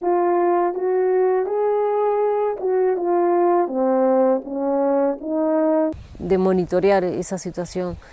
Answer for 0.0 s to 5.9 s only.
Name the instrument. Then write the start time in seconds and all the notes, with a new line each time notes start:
horn
0.01 F4
0.74 F#4
1.45 G#4
2.60 F#4
2.96 F4
3.67 C4
4.44 C#4
5.20 D#4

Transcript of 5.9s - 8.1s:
de monitorear esa situación.